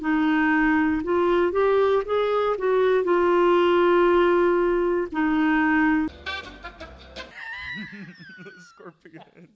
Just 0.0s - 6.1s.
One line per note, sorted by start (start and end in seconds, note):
0.00 1.02 D#4
1.03 1.52 F4
1.52 2.02 G4
2.05 2.56 G#4
2.57 3.04 F#4
3.04 5.07 F4
5.11 6.08 D#4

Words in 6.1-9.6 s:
scorpion.